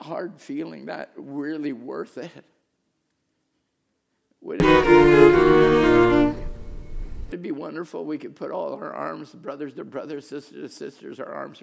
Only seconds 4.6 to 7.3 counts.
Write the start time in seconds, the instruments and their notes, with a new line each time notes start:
4.60 cello D#3, viola D#4, violin F#4 B4
4.82 cello D3, violin F4 A#4, viola F4
5.11 violin G#4
5.33 cello D#3, viola A#3, violin F#4
5.59 violin D#4
5.81 cello A#2, violin F4
6.08 violin D4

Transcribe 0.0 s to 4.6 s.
hard feeling that really worth it? Would